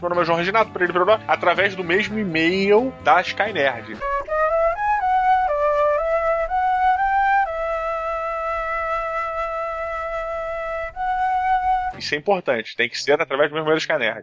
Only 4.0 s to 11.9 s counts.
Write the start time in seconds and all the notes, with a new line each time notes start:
4.00 C#5
4.27 D#5
4.49 E5
4.75 G#5
5.00 F#5
5.48 D5
5.97 E5
6.48 F#5
6.97 G5
7.45 E5
10.93 F#5